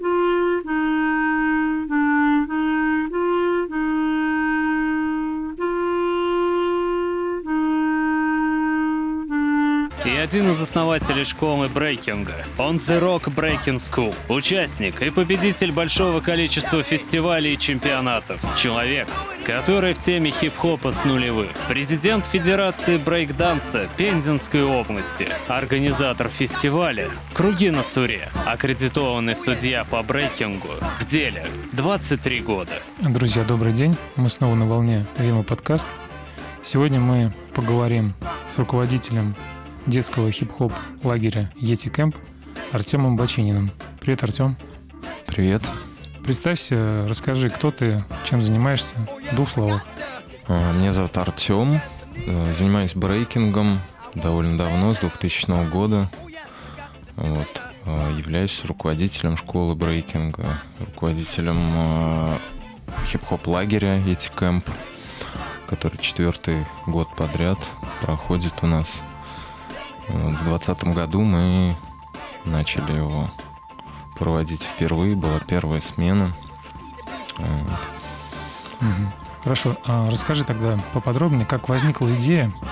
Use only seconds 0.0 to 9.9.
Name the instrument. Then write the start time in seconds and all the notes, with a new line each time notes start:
clarinet
0.00 F4
0.63 D#4
1.86 D4
2.46 D#4
3.09 F4
3.67 D#4
5.57 F4
7.42 D#4
9.26 D4